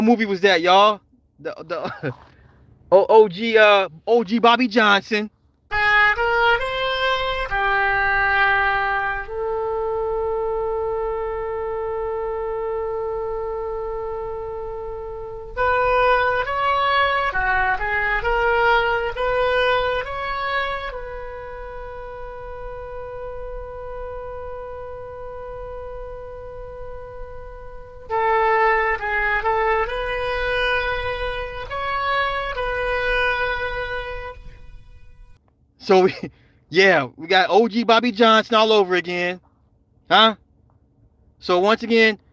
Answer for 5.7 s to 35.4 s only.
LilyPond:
\new Staff \with { instrumentName = "oboe" } { \time 4/4 \tempo 4 = 67 gis'8 ais'8 c''4 g'2 | a'1~ | a'2. b'4 | cis''4 fis'8 gis'8 ais'4 b'4 |
cis''4 b'2.~ | b'1~ | b'4 a'4 gis'8 a'8 b'4~ | b'4 cis''4 b'2 | }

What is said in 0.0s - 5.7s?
movie was that, y'all? The the OG uh OG Bobby Johnson.